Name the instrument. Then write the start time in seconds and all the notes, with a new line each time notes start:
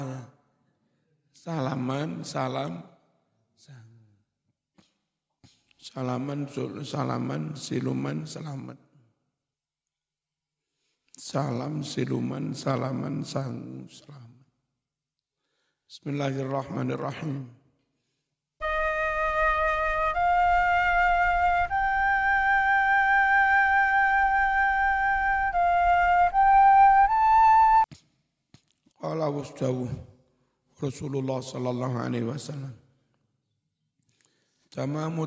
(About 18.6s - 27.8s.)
flute
18.60 D#5
20.14 F5
21.69 G5
25.52 F5
26.31 G5
27.07 A5